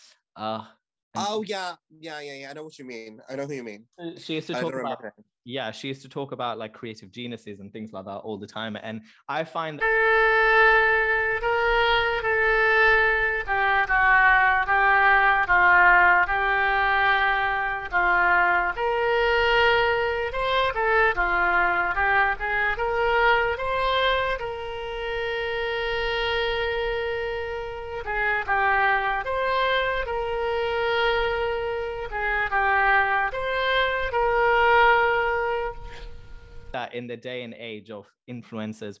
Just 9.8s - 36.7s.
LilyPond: \new Staff \with { instrumentName = "oboe" } { \time 4/4 \tempo 4 = 74 a'2 ais'4 a'4~ | a'8 g'8 fis'4 g'4 f'4 | g'2 f'4 ais'4~ | ais'4 c''8 a'8 f'4 g'8 gis'8 |
ais'4 c''4 ais'2~ | ais'2~ ais'8 gis'8 g'4 | c''4 ais'2~ ais'8 gis'8 | g'4 c''4 ais'2 | }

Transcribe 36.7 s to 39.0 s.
that in the day and age of influencers